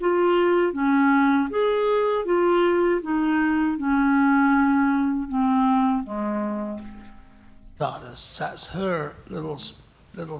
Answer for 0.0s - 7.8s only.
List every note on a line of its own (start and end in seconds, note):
0.00 0.72 F4
0.72 1.48 C#4
1.49 2.25 G#4
2.25 3.01 F4
3.02 3.77 D#4
3.77 5.28 C#4
5.28 6.03 C4
6.03 6.79 G#3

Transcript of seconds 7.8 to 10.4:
artists. That's her little little